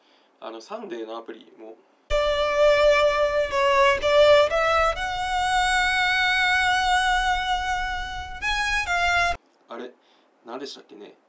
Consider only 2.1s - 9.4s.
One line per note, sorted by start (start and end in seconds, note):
2.10 3.50 D5
3.50 3.98 C#5
4.02 4.49 D5
4.50 4.95 E5
4.95 8.40 F#5
8.41 8.86 G#5
8.86 9.34 F5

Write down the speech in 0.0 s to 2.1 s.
あのサンデーのアプリも